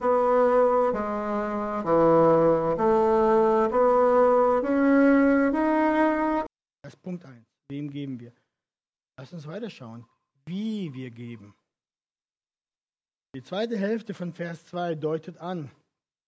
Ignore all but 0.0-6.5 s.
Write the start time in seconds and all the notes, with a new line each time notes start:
0.00 B3
0.92 G#3
1.84 E3
2.77 A3
3.70 B3
4.62 C#4
5.52 D#4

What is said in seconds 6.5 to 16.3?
Das ist Punkt 1. Wem geben wir? Lass uns weiterschauen, wie wir geben. Die zweite Hälfte von Vers 2 deutet an,